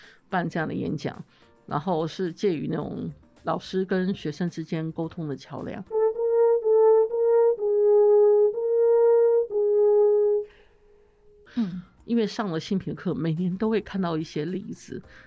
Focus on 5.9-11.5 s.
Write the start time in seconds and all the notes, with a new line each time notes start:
5.90 A4
6.14 A#4
6.61 A4
7.09 A#4
7.58 G#4
8.53 A#4
9.50 G#4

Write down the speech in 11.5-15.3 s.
嗯，因为上了性平课，每年都会看到一些例子。